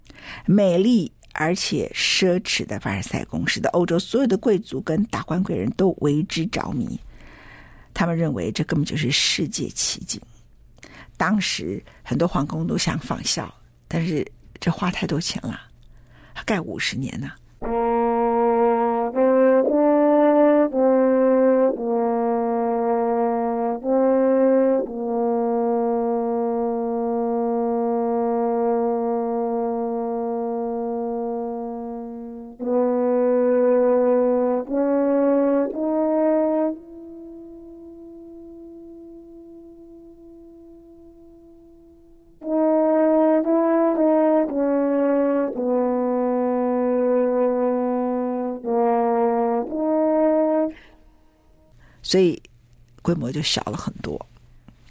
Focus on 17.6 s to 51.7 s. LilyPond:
\new Staff \with { instrumentName = "horn" } { \time 4/4 \tempo 4 = 58 ais4. c'8 d'4 c'4 | ais2 c'4 ais4~ | ais1~ | ais2~ ais8 b4.~ |
b8 cis'4 dis'4 e'4.~ | e'1 | dis'4 e'8 dis'8 cis'4 b4~ | b2 ais4 dis'4 | }